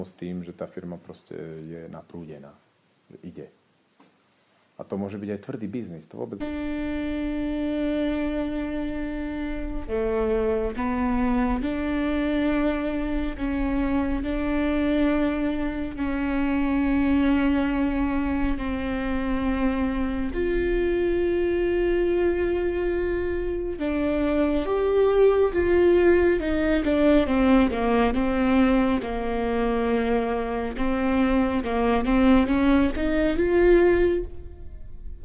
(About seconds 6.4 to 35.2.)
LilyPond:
\new Staff \with { instrumentName = "viola" } { \time 4/4 \tempo 4 = 69 d'1 | a4 b4 d'2 | cis'4 d'2 cis'4~ | cis'2 c'2 |
f'1 | d'4 g'4 f'4 dis'8 d'8 | c'8 ais8 c'4 ais2 | c'4 ais8 c'8 cis'8 dis'8 f'4 | }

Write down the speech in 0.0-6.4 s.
s tým, že tá firma proste je naprúdená. Že ide. A to môže byť aj tvrdý biznis, to vôbec